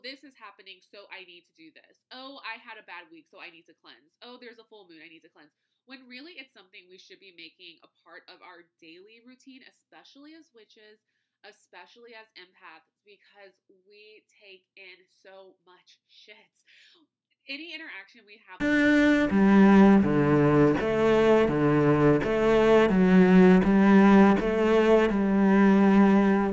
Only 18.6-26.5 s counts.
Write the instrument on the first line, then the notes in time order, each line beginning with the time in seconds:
cello
18.60 D4
19.30 G3
20.03 D3
20.80 A3
21.48 D3
22.23 A3
22.89 F#3
23.64 G3
24.40 A3
25.09 G3